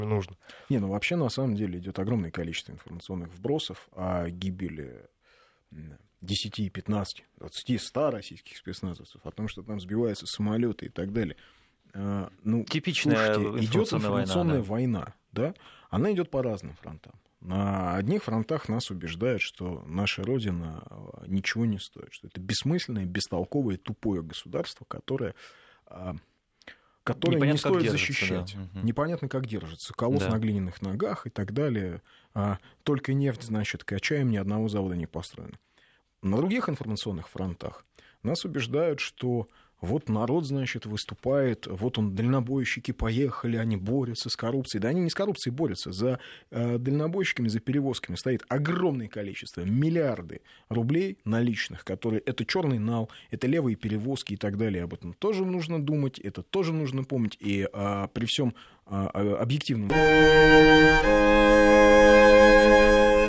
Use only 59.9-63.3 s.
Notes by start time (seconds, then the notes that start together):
59.90 D#3 D#4 A#4 G5
61.02 G#3 C5 G#5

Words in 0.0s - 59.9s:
нужно. Не, ну вообще на самом деле идет огромное количество информационных вбросов о гибели 10, 15, 20, 100 российских спецназовцев, о том, что там сбиваются самолеты и так далее. А, ну, Типичная слушайте, идет информационная война, да? война, да? Она идет по разным фронтам. На одних фронтах нас убеждают, что наша Родина а, ничего не стоит, что это бессмысленное, бестолковое, тупое государство, которое, а, которое Непонятно, не стоит защищать. Да. Непонятно, как держится. Колосс да. на глиняных ногах и так далее. А только нефть, значит, качаем, ни одного завода не построено. На других информационных фронтах нас убеждают, что вот народ, значит, выступает, вот он, дальнобойщики поехали, они борются с коррупцией. Да они не с коррупцией борются, за э, дальнобойщиками, за перевозками стоит огромное количество, миллиарды рублей наличных, которые, это черный нал, это левые перевозки и так далее. Об этом тоже нужно думать, это тоже нужно помнить. И э, при всем э, объективном